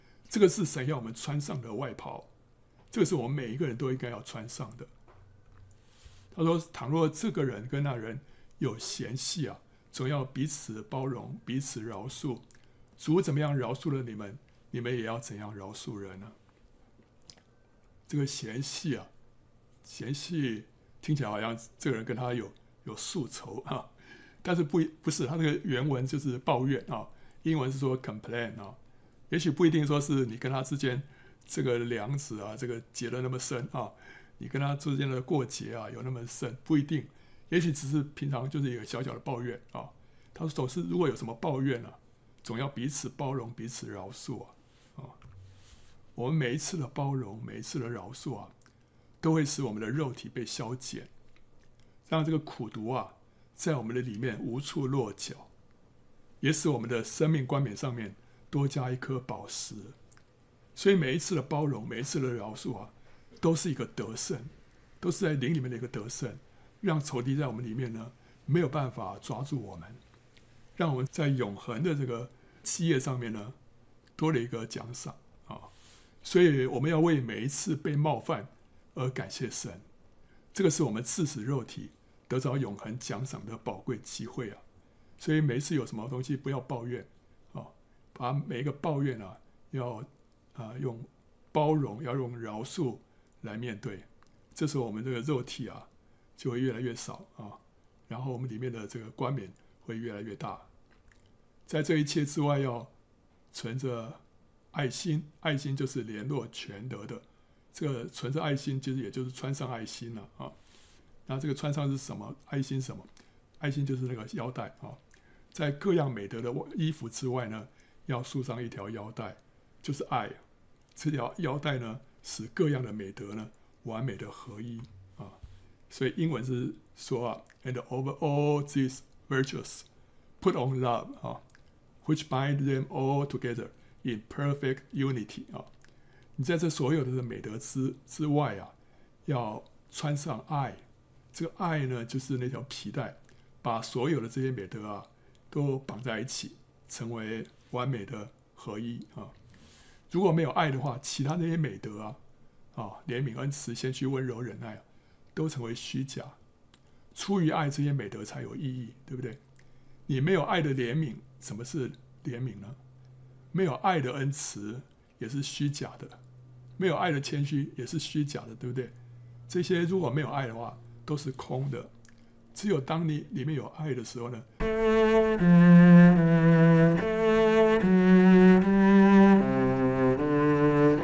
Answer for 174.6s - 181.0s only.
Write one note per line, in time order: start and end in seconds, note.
174.60 175.38 A3
175.39 176.16 F3
176.16 176.96 E3
177.00 177.80 A3
177.82 178.62 F#3
178.62 179.40 G3
179.40 180.18 C3
180.18 180.98 D3